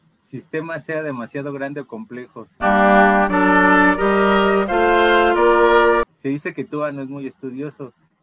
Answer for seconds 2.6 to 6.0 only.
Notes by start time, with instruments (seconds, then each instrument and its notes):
2.60 bassoon G3, clarinet A#3, oboe D4, flute G4
3.28 bassoon F#3, clarinet D4, oboe A4, flute D5
3.96 bassoon G3, clarinet G4, oboe A#4, flute D#5
4.67 bassoon A3, clarinet F4, oboe C5, flute F5
5.34 bassoon A#3, oboe A#4, flute D5